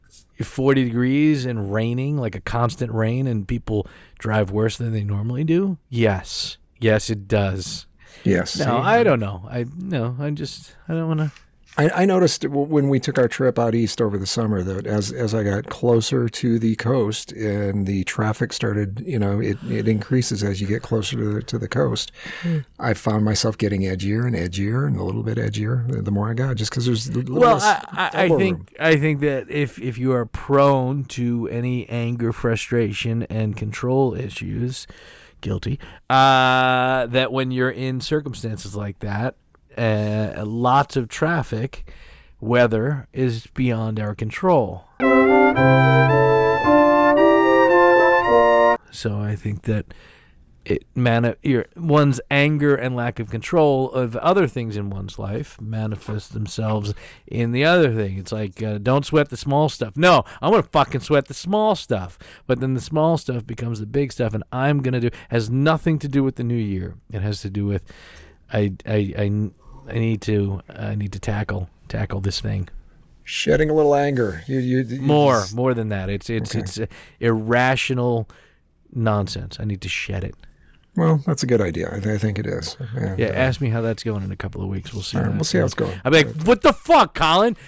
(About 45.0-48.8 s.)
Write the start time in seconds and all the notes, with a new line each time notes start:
45.00 C4 G4 E5
45.26 D4 F5
45.53 C3 E4 C5 G5
45.83 A#4
46.06 C#4 A4 A5
46.62 D4 F4 D5
47.15 E4 G4 A#5
47.43 C5
47.69 F4 A5
47.98 E4
48.10 F4
48.23 A#3 D5 A#5